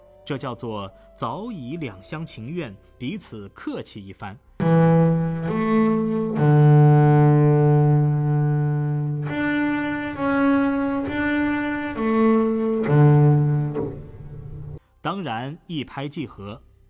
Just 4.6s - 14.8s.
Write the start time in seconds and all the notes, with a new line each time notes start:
4.60 E3
5.48 A3
6.37 D3
9.29 D4
10.16 C#4
11.08 D4
11.96 A3
12.87 D3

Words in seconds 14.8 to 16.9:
当然一拍即合，